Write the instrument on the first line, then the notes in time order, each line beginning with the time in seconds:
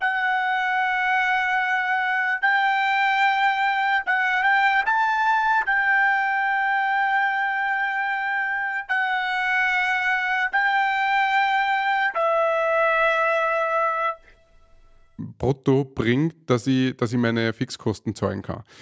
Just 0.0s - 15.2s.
trumpet
0.00 F#5
2.41 G5
4.06 F#5
4.43 G5
4.85 A5
5.65 G5
8.88 F#5
10.51 G5
12.14 E5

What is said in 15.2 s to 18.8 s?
brutto bringt, dass ich, dass ich meine Fixkosten zahlen kann.